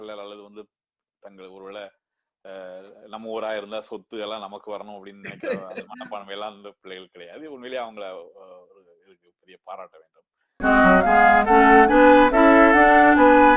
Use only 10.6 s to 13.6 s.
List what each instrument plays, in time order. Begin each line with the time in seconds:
10.60 bassoon G#3, clarinet C4, oboe F#4, flute D#5
10.83 bassoon F#3
11.01 bassoon G#3, clarinet B3, oboe G#4, flute F5
11.45 bassoon A3, clarinet C#4, oboe A4, flute F#5
11.87 bassoon B3, clarinet D4, oboe B4, flute G#5
12.31 bassoon C#4, clarinet E4, oboe A4, flute E5
12.72 bassoon D4, clarinet D4, flute F#5
13.15 bassoon B3, oboe B4, flute G#5